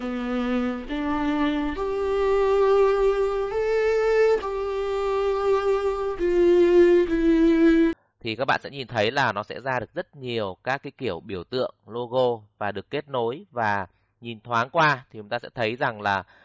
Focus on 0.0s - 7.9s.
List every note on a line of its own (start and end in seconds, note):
0.00 0.86 B3
0.89 1.76 D4
1.76 3.51 G4
3.51 4.39 A4
4.41 6.17 G4
6.18 7.07 F4
7.08 7.93 E4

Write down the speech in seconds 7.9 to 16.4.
thì các bạn sẽ nhìn thấy là nó sẽ ra được rất nhiều các cái kiểu biểu tượng logo và được kết nối và nhìn thoáng qua thì chúng ta sẽ thấy rằng là